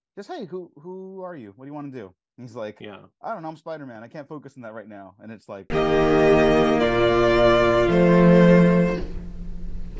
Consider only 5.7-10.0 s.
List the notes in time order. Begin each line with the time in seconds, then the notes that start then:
5.70 D#3 A#3 G4 D#5
6.79 A#2 F4 D5
7.87 F3 A3 C5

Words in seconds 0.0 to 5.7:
just hey who who are you what do you want to do and he's like Yeah. i don't know i'm spider-man i can't focus on that right now and it's like